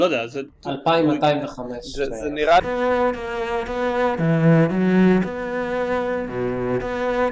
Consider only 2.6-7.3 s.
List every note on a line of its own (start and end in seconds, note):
2.63 3.14 B3
3.14 3.66 A#3
3.66 4.18 B3
4.18 4.70 E3
4.70 5.22 F#3
5.23 6.28 B3
6.28 6.81 B2
6.81 7.32 B3